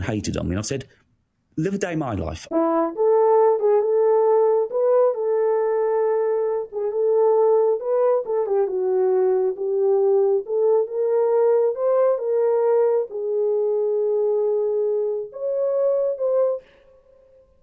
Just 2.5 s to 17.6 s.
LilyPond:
\new Staff \with { instrumentName = "horn" } { \time 4/4 \tempo 4 = 136 e'4 a'4. gis'8 a'4~ | a'4 b'4 a'2~ | a'4. gis'8 a'2 | b'4 a'8 g'8 fis'2 |
g'2 a'4 ais'4~ | ais'4 c''4 ais'2 | gis'1~ | gis'4 cis''2 c''4 | }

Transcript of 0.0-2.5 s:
hated on me. And I've said, live a day my life.